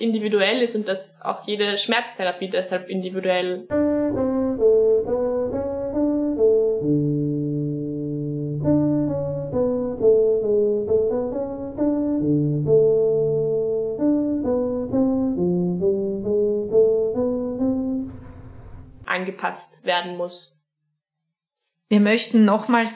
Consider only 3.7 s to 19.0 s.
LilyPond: \new Staff \with { instrumentName = "tuba" } { \time 4/4 \tempo 4 = 134 d'4 c'4 a4 b4 | cis'4 d'4 a4 d4~ | d2. d'4 | cis'4 b4 a4 gis4 |
a8 b8 cis'4 d'4 d4 | a2. d'4 | b4 c'4 f4 g4 | gis4 a4 b4 c'4 | }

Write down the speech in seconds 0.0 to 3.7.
individuell ist und dass auch jede Schmerztherapie deshalb individuell